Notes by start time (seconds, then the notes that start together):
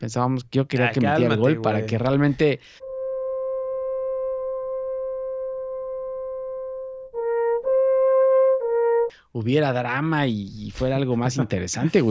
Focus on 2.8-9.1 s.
2.80 C5
7.13 A#4
7.63 C5
8.60 A#4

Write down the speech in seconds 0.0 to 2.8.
Pensábamos que yo quería Ah, que metiera el gol para que realmente